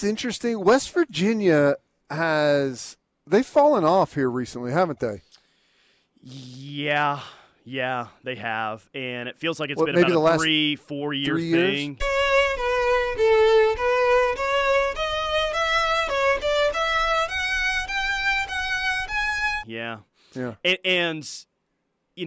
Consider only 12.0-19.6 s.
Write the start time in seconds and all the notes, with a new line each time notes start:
12.00 C#5
12.56 B4
13.17 A4
13.76 B4
14.36 C#5
14.95 D#5
15.53 E5
16.09 C#5
16.41 D5
16.73 E5
17.28 F#5
17.87 G5
18.48 F#5
19.07 G#5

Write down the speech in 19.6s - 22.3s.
Years? Yeah, yeah, and, and you